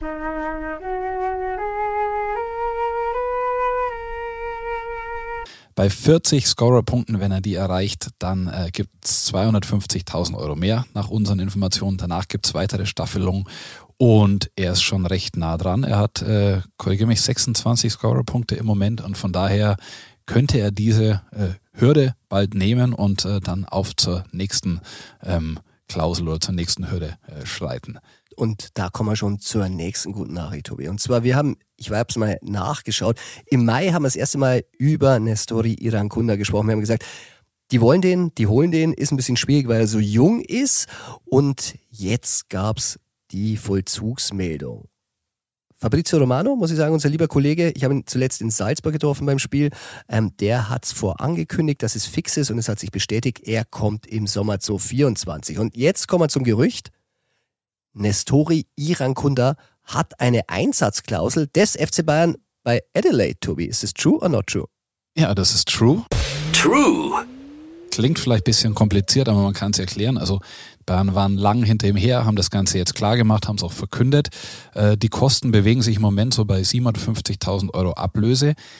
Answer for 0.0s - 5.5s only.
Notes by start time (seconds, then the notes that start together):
0.01 D#4
0.79 F#4
1.57 G#4
2.35 A#4
3.13 B4
3.89 A#4